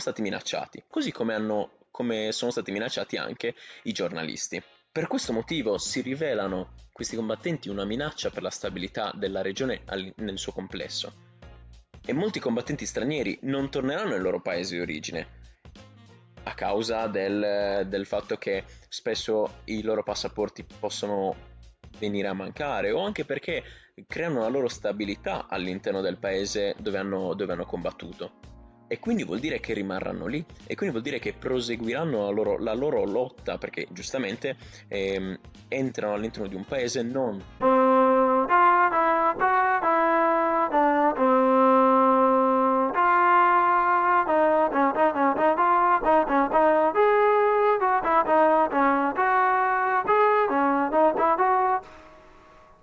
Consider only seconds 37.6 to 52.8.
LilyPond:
\new Staff \with { instrumentName = "trombone" } { \time 4/4 \tempo 4 = 135 c'2 f'4 e'4 | fis'4 e'2 d'4 | c'1 | f'2. dis'4 |
cis'8 dis'8 cis'8 dis'8 f'4 dis'8 cis'8 | dis'4 gis'2 fis'8 e'8 | dis'4 cis'4 fis'2 | gis'4 cis'4 dis'8 e'8 fis'4 | }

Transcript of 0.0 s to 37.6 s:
stati minacciati, così come, hanno, come sono stati minacciati anche i giornalisti. Per questo motivo si rivelano questi combattenti una minaccia per la stabilità della regione nel suo complesso. E molti combattenti stranieri non torneranno ai loro paesi di origine, a causa del, del fatto che spesso i loro passaporti possono venire a mancare o anche perché creano la loro stabilità all'interno del paese dove hanno, dove hanno, combattuto. E quindi vuol dire che rimarranno lì e quindi vuol dire che proseguiranno la loro, la loro lotta perché giustamente ehm, entrano all'interno di un paese non